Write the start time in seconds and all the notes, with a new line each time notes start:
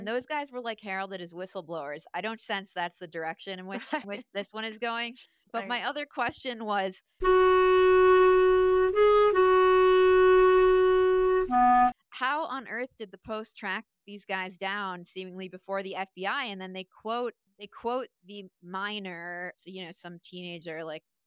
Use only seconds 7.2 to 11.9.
7.22 F#4
8.93 G#4
9.32 F#4
11.47 B3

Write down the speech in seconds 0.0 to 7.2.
Mhm. Those guys were like heralded as whistleblowers. I don't sense that's the direction in which, which this one is going. But my other question was